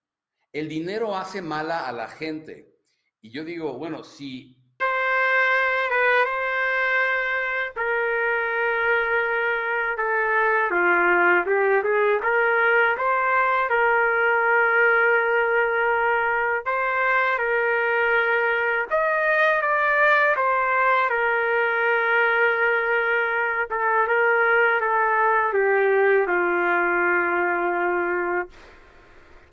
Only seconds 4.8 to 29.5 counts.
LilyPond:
\new Staff \with { instrumentName = "trumpet" } { \time 4/4 \tempo 4 = 81 c''4. b'8 c''2 | ais'2. a'4 | f'4 g'8 gis'8 ais'4 c''4 | ais'1 |
c''4 ais'2 dis''4 | d''4 c''4 ais'2~ | ais'4. a'8 ais'4 a'4 | g'4 f'2. | }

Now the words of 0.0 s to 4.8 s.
El dinero hace mala a la gente. Y yo digo, bueno, si